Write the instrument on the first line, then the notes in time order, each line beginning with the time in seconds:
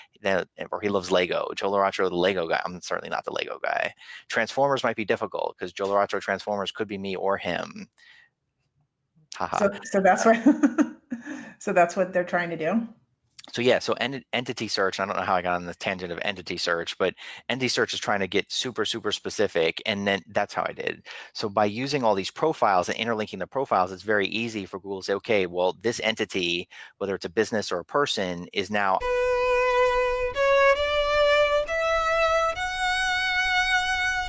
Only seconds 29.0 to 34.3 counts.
violin
29.00 B4
30.35 C#5
30.75 D5
31.67 E5
32.55 F#5